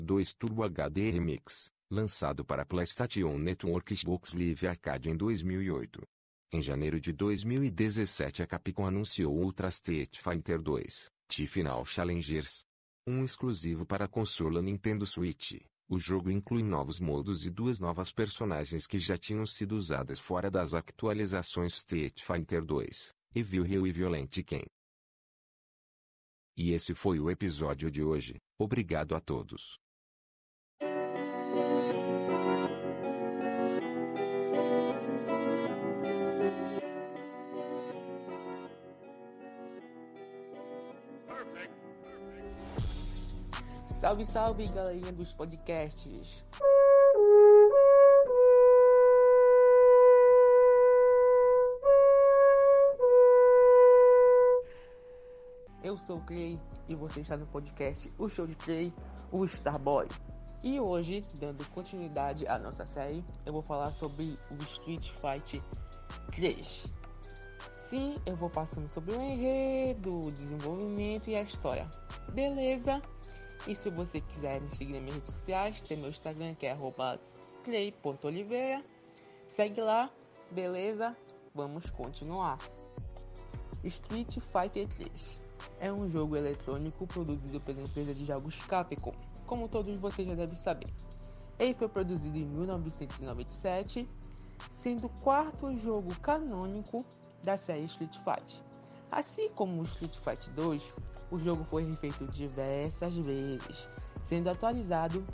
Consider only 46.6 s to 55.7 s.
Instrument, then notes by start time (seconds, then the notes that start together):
horn
46.60 C#5
47.14 G#4
47.70 C#5
48.26 B4
51.82 C#5
52.98 B4